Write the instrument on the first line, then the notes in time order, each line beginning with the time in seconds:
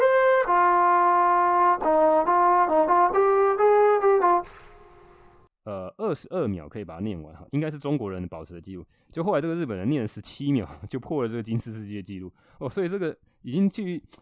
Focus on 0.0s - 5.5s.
trombone
0.00 C5
0.46 F4
1.83 D#4
2.26 F4
2.68 D#4
2.87 F4
3.13 G4
3.58 G#4
4.00 G4
4.21 F4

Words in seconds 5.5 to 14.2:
呃二十二秒可以把它念完哈，应该是中国人保持的记录。就后来这个日本人念了十七秒 就破了这个金丝世界纪录哦，所以这个已经去